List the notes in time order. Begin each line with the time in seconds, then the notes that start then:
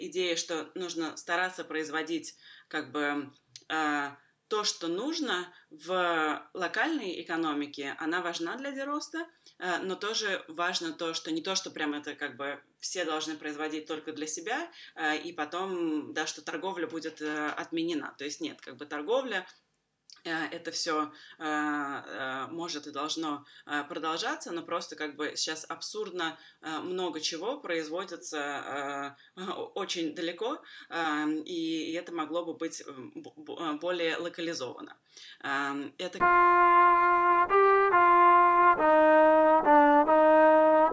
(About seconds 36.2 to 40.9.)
36.20 F4
37.49 G4
37.91 F4
38.78 D#4
39.64 D4
40.06 D#4